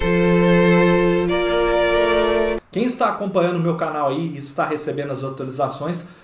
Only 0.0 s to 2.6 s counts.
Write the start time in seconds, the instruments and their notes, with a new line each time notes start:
0.00 cello F3, viola F4, violin A4 C5
1.28 cello A#3, violin A#4 D5
1.94 cello A3